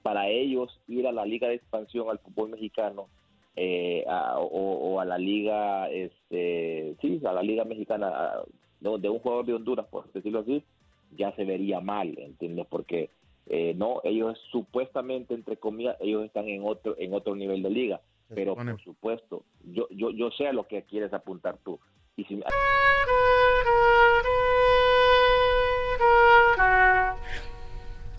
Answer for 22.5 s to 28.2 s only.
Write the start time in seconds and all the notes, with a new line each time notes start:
22.50 C#5
23.06 B4
23.64 A#4
24.24 B4
25.99 A#4
26.57 F#4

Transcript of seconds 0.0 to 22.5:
para ellos ir a la liga de expansión al fútbol mexicano eh, o, a la liga, este, sí, a la liga mexicana de un jugador de Honduras, por decirlo así, ya se vería mal, ¿entiendes? Porque eh, no, ellos supuestamente entre comillas ellos están en otro en otro nivel de liga, pero por supuesto, yo yo yo sé a lo que quieres apuntar tú. Y si,